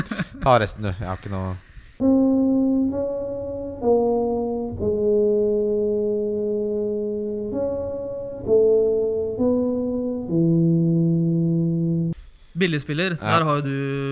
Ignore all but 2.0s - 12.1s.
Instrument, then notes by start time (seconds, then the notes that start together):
tuba
2.00 C4
2.91 C#4
3.81 A#3
4.80 G#3
7.52 C#4
8.46 A3
9.38 B3
10.28 E3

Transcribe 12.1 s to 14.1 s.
Billigspiller. Ja. Der, har du,